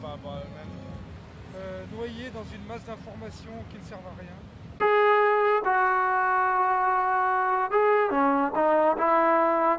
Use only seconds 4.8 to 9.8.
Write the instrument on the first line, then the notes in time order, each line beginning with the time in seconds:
trombone
4.80 G#4
5.64 F#4
7.71 G#4
8.10 C#4
8.55 D#4
8.97 E4